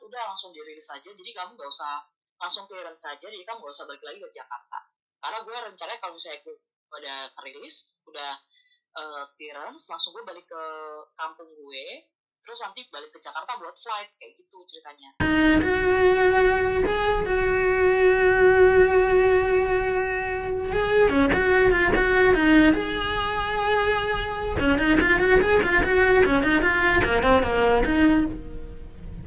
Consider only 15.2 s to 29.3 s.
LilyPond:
\new Staff \with { instrumentName = "cello" } { \time 4/4 \tempo 4 = 147 dis'4 fis'2. | gis'4 fis'2.~ | fis'1~ | fis'4. gis'4 cis'8 fis'4 |
f'8 fis'4 dis'4 gis'4.~ | gis'2. cis'8 dis'8 | f'8 fis'8 gis'8 f'8 fis'4 cis'8 dis'8 | f'4 ais8 c'8 ais4 dis'4 | }